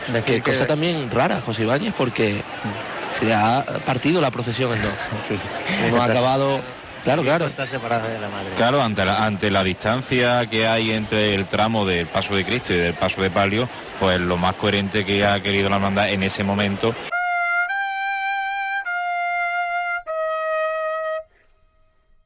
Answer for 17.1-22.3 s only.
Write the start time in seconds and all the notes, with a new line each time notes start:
17.10 F5
17.68 G5
18.85 F5
20.06 D#5